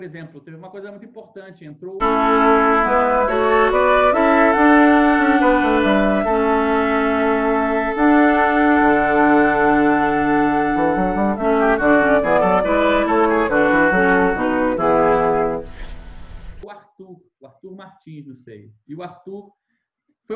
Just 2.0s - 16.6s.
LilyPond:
<<
  \new Staff \with { instrumentName = "flute" } { \time 4/4 \tempo 4 = 141 a'2 b'4 cis''4 | d''4 e''4 fis''2~ | fis''4 e''2.~ | e''2 fis''2~ |
fis''1~ | fis''2 e''4 d''4~ | d''2 cis''4 b'4 | a'4 b'4 gis'2 | }
  \new Staff \with { instrumentName = "oboe" } { \time 4/4 e'2.~ e'8 a'8 | b'4 a'2. | b'2 a'2~ | a'1~ |
a'1~ | a'2~ a'8 g'8 fis'4 | gis'8 a'8 b'4 a'8 gis'8 fis'4~ | fis'2 e'2 | }
  \new Staff \with { instrumentName = "clarinet" } { \time 4/4 cis'2 b4 fis'4~ | fis'4 e'4 d'2~ | d'2 cis'2~ | cis'2 d'2~ |
d'1~ | d'2 cis'4 d'8 cis'8 | b4 e'2 d'4 | cis'4 dis'4 b2 | }
  \new Staff \with { instrumentName = "bassoon" } { \time 4/4 a2 gis4 a4 | b4 cis'4 d'4. cis'8 | b8 a8 g4 a2~ | a2 d'2 |
d1~ | d8 e8 fis8 g8 a4 d4 | e8 fis8 gis4 a4 d8 e8 | fis4 b,4 e2 | }
>>